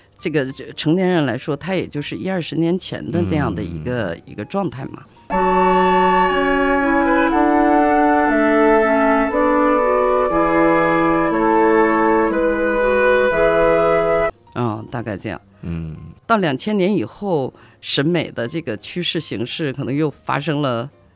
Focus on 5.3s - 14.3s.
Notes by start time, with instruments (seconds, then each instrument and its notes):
5.30 bassoon F#3, clarinet F#4, oboe C#5, flute A5
6.29 bassoon C#4, flute G#5
6.81 clarinet E4
7.05 oboe B4
7.29 bassoon D4, oboe A4, flute F#5
7.81 clarinet D4
8.28 bassoon A3, flute E5
8.81 clarinet C#4
9.29 bassoon B3, clarinet D4, flute D5
9.81 clarinet F#4
10.29 bassoon E3, clarinet E4, oboe G#4
11.30 bassoon A3, oboe A4, flute C#5
12.29 bassoon G#3, oboe B4, flute B4
12.79 clarinet F#4
13.30 bassoon E3, clarinet G#4, flute E5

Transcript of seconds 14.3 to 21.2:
嗯，大概这样。嗯到两千年以后，审美的这个趋势形式可能又发生了